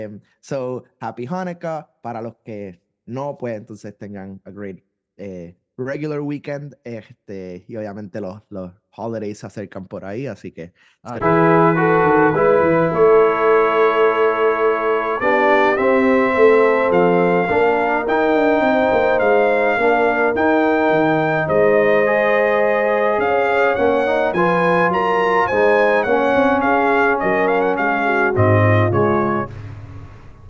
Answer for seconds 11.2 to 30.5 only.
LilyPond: <<
  \new Staff \with { instrumentName = "trumpet" } { \time 4/4 \tempo 4 = 105 b'2. cis''4~ | cis''2. d''4 | e''2 f''2 | g''2 f''2 |
g''2 dis''2~ | dis''4 f''4 fis''4 gis''4 | ais''4 gis''4 fis''4 f''4 | dis''8 f''16 fis''16 f''4 dis''4 cis''4 | }
  \new Staff \with { instrumentName = "horn" } { \time 4/4 gis'4 a'4 b'4 a'4~ | a'2. g'4~ | g'4 a'2 ais'4~ | ais'4 c''2 ais'4~ |
ais'2 c''2~ | c''4 cis''2 b'4 | ais'4 c''4 cis''4 gis'4 | ais'4 gis'8 fis'4 f'4. | }
  \new Staff \with { instrumentName = "trombone" } { \time 4/4 e'4 fis'4 e'2~ | e'2. d'4 | c'2. d'4 | dis'2. d'4 |
dis'2. gis'4~ | gis'2 cis'8 dis'8 f'4~ | f'4 dis'4 cis'2~ | cis'2 c'4 gis4 | }
  \new Staff \with { instrumentName = "tuba" } { \time 4/4 e4. dis8 gis8 e8 a4~ | a2. b4 | c'4 a4 f4 ais4 | dis'8 d'8 c'8 ais8 gis4 ais4 |
dis'4 dis4 gis2~ | gis4 cis'4 ais4 f4 | fis4 gis4 ais8 c'8 cis'4 | fis4 gis4 gis,4 cis4 | }
>>